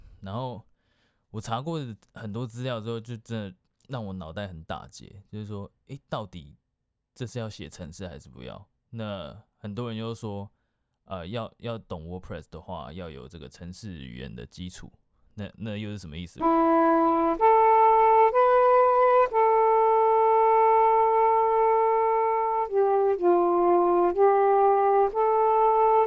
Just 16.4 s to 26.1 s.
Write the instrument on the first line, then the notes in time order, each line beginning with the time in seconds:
saxophone
16.40 E4
17.39 A4
18.31 B4
19.30 A4
22.68 G4
23.16 F4
24.12 G4
25.12 A4